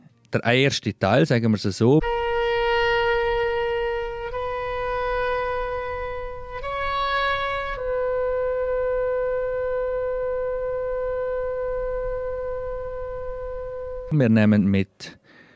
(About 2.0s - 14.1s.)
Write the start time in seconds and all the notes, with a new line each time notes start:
2.02 A#4
4.32 B4
6.62 C#5
7.77 B4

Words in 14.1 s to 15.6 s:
Wir nehmen mit,